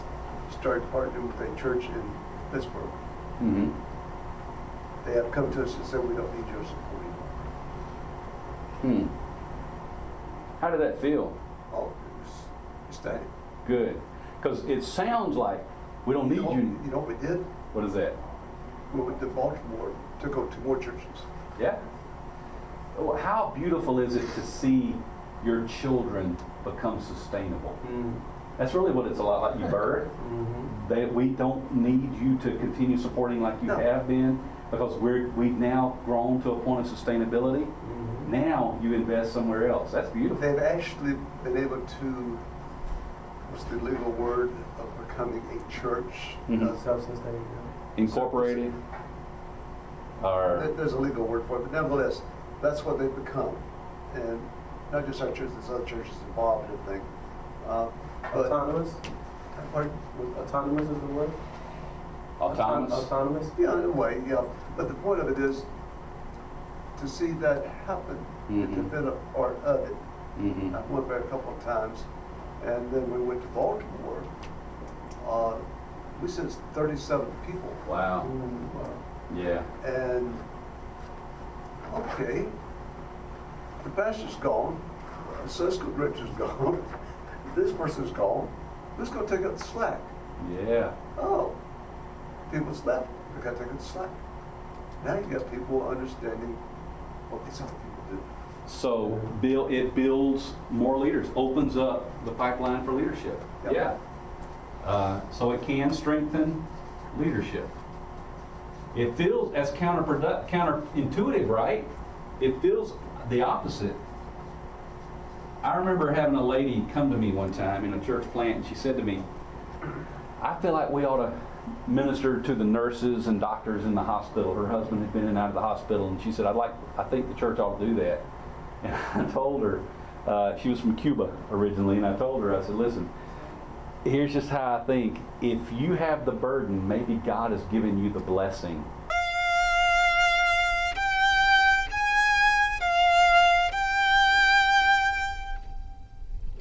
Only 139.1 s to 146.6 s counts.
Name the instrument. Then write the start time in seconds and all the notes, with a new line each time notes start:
violin
139.10 F5
140.95 G5
141.91 G#5
142.80 F5
143.71 G5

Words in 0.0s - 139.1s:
started partnering with a church in Pittsburgh. Mm-hmm. They have come to us and said, we don't need your support anymore. Hmm. How did that feel? Oh, it was ecstatic. Good. Because it sounds like we don't need You know- you. You know what we did? What is that? We went to Baltimore, took over to more churches. Yeah. Well, How beautiful is it to see your children become sustainable? Mm-hmm. That's really what it's a lot like you bird. Mm-hmm. That we don't need you to continue supporting like you No. have been because we're we've now grown to a point of sustainability. Now you invest somewhere else. That's beautiful. They've actually been able to, what's the legal word of becoming a church? Mhm. Uh, self-sustaining. Incorporated. There- Or There's a legal word for it, but nevertheless, that's what they've become. And not just our church, there's other churches involved and everything. Uh, But, Autonomous. pardon? Autonomous is the word. autonomous. Autonomous. yeah, in a way, yeah. But the point of it is to see that happen, Mhm. to been a part of it. Mhm. I went there a couple of times, and then we went to Baltimore. Uh, we sent 37 people. Wow. Yeah. And, okay, the pastor's gone, the school director's gone, this person's gone, who's gonna take up the slack? Yeah. Oh, people's left, they gotta take up the slack. Now you got people understanding what these other people do. So build, it builds more leaders, opens up the pipeline for leadership. Yep. Yeah. Uh, so it can strengthen leadership. It feels as counterproductive, counterintuitive, right? It feels the opposite. I remember having a lady come to me one time in a church plant, and she said to me, I feel like we ought to minister to the nurses and doctors in the hospital. Her husband had been in and out of the hospital, and she said, I'd like, I think the church ought to do that. And I told her, uh, she was from Cuba originally, and I told her, I said, listen, here's just how I think. If you have the burden, maybe God has given you the blessing